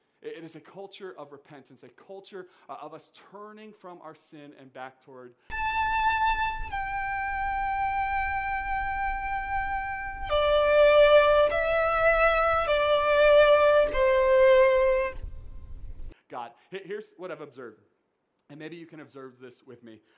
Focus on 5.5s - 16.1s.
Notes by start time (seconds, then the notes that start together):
5.50 A5
6.70 G5
10.29 D5
11.50 E5
12.67 D5
13.92 C5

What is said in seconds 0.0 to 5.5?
It is a culture of repentance, a culture uh, of us turning from our sin and back toward